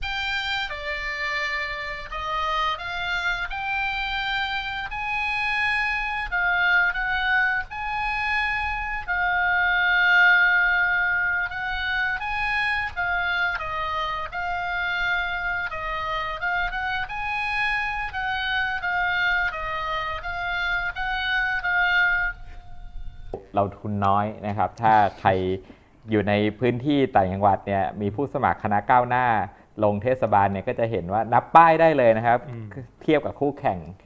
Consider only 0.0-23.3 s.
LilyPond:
\new Staff \with { instrumentName = "oboe" } { \time 4/4 \tempo 4 = 86 g''4 d''2 dis''4 | f''4 g''2 gis''4~ | gis''4 f''4 fis''4 gis''4~ | gis''4 f''2.~ |
f''8 fis''4 gis''4 f''4 dis''8~ | dis''8 f''2 dis''4 f''8 | fis''8 gis''4. fis''4 f''4 | dis''4 f''4 fis''4 f''4 | }